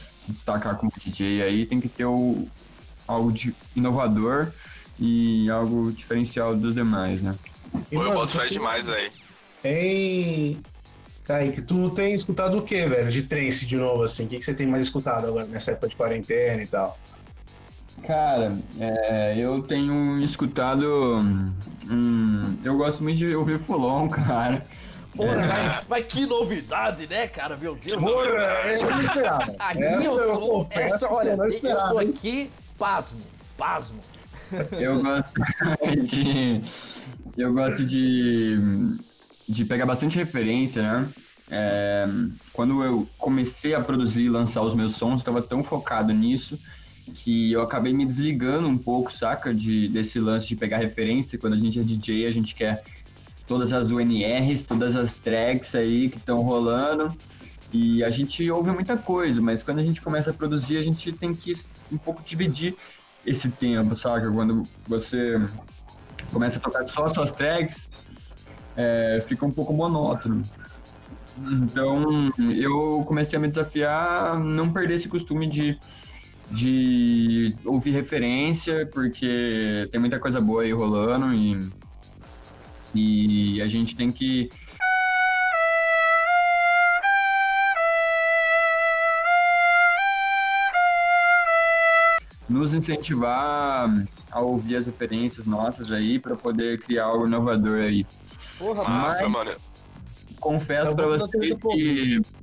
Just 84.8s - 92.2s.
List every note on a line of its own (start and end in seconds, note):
84.80 85.52 F#5
85.52 86.25 E5
86.25 87.00 F5
87.02 87.75 G5
87.75 89.23 E5
89.23 89.97 F5
89.97 90.71 G5
90.73 91.46 F5
91.46 92.18 E5